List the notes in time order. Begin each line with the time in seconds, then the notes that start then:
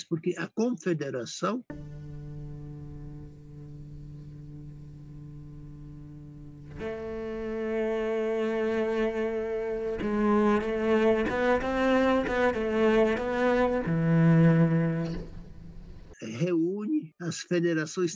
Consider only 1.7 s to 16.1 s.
1.70 D3
6.79 A3
10.02 G#3
10.61 A3
11.29 B3
11.61 C4
12.27 B3
12.54 A3
13.17 B3
13.86 E3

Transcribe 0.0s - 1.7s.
porque a confederação